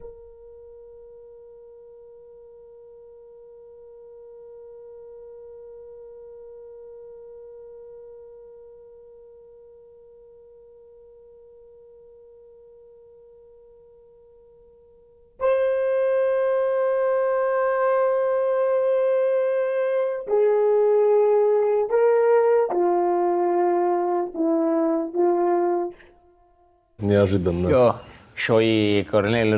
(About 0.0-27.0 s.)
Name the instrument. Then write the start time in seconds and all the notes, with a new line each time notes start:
horn
0.00 A#4
15.39 C5
20.27 G#4
21.89 A#4
22.70 F4
24.34 E4
25.13 F4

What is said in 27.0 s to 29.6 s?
неожиданно? Soy Cornelio